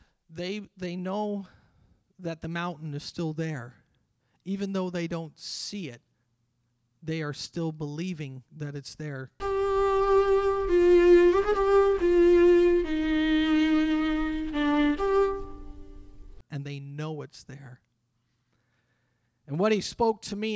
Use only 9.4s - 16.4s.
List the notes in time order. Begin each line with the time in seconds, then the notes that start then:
9.40 G4
10.68 F4
11.33 G4
11.44 G#4
11.54 G4
12.00 F4
12.84 D#4
14.53 D4
14.98 G4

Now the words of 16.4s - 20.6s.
and they know it's there. And what he spoke to me